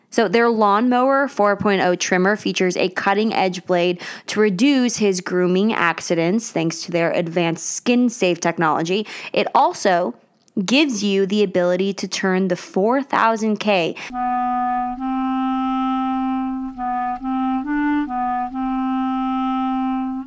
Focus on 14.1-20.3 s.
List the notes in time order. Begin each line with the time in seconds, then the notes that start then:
14.10 B3
14.97 C4
16.74 B3
17.20 C4
17.63 D4
18.06 B3
18.50 C4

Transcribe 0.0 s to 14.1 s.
So, their lawnmower 4.0 trimmer features a cutting edge blade to reduce his grooming accidents thanks to their advanced skin safe technology. It also gives you the ability to turn the 4000K